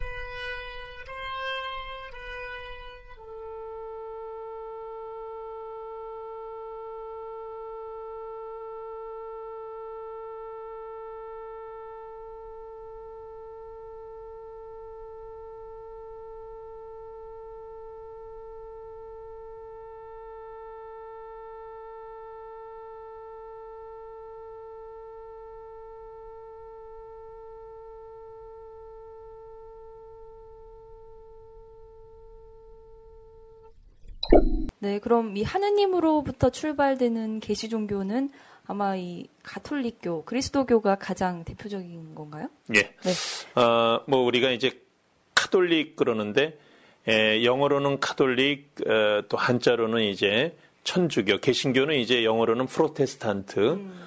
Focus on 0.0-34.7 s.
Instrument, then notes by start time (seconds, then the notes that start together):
oboe
0.00 B4
1.07 C5
2.12 B4
3.16 A4